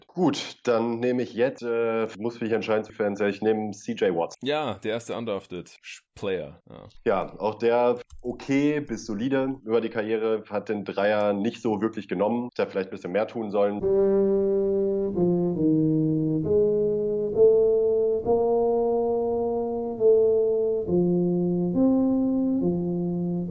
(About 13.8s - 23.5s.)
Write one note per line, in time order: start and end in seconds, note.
13.80 15.13 G3
15.15 15.55 F3
15.55 16.43 D#3
16.44 17.32 G#3
17.35 18.23 A3
18.25 19.98 A#3
19.98 20.86 A3
20.87 21.74 F3
21.74 22.61 C4
22.61 23.49 F3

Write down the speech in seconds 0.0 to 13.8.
Gut, dann nehme ich jetzt, äh, muss mich entscheiden zu Fans, ich nehme CJ Watts. Ja, der erste undrafted Player. Ja. ja, auch der okay bis solide über die Karriere, hat den Dreier nicht so wirklich genommen, hätte vielleicht ein bisschen mehr tun sollen.